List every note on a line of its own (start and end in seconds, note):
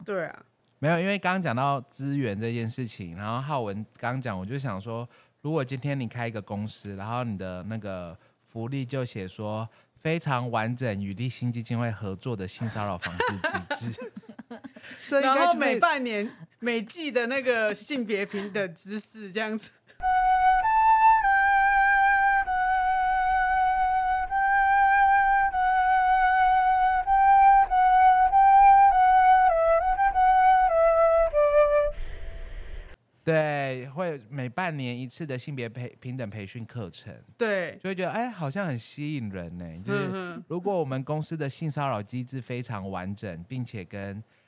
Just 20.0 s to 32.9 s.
20.00 20.61 F#5
20.62 21.21 A5
21.21 22.44 G5
22.44 24.28 F#5
24.28 25.50 G5
25.50 27.03 F#5
27.05 27.66 G5
27.68 28.29 F#5
28.30 28.91 G5
28.91 29.49 F#5
29.49 29.79 E5
29.80 29.95 F#5
29.96 30.11 G5
30.12 30.68 F#5
30.68 31.29 E5
31.32 31.93 D5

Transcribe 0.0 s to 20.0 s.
嗯、对啊。没有，因为刚刚讲到资源这件事情，然后浩文刚刚讲，我就想说，如果今天你开一个公司，然后你的那个福利就写说非常完整与立新基金会合作的性骚扰防治机制，然后每半年每季的那个性别平等知识这样子。